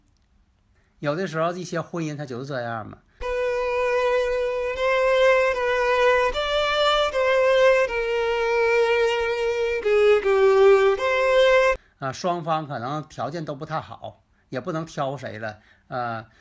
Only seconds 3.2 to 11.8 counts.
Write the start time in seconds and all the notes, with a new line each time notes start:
3.21 B4
4.76 C5
5.54 B4
6.33 D5
7.12 C5
7.87 A#4
9.83 G#4
10.23 G4
10.97 C5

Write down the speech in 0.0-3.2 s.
有的时候一些婚姻它就是这样嘛，